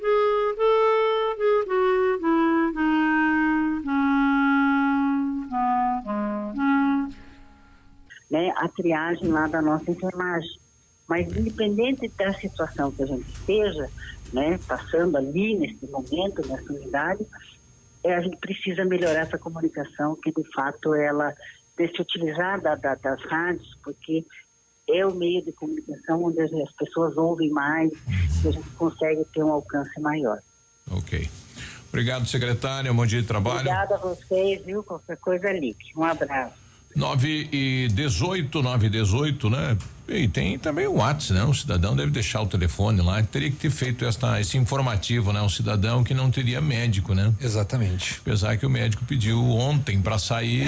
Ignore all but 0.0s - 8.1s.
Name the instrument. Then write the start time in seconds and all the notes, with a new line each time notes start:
clarinet
0.00 G#4
0.56 A4
1.37 G#4
1.66 F#4
2.19 E4
2.72 D#4
3.83 C#4
5.48 B3
6.02 G#3
6.53 C#4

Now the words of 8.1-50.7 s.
né, a triagem lá da nossa enfermagem. Mas independente da situação que a gente esteja, né, passando ali nesse momento, nessa unidade, é, a gente precisa melhorar essa comunicação, que de fato ela se utilizar da, das rádios, porque é o meio de comunicação onde as pessoas ouvem mais e a gente consegue ter um alcance maior. Ok. Obrigado, secretária. Bom dia de trabalho. Obrigada a vocês, viu? Qualquer coisa ligue. Um abraço. 9 e 18, 9 e 18, né? E tem também o WhatsApp, né? O cidadão deve deixar o telefone lá. Teria que ter feito esta, esse informativo, né? O cidadão que não teria médico, né? Exatamente. Apesar que o médico pediu ontem para sair.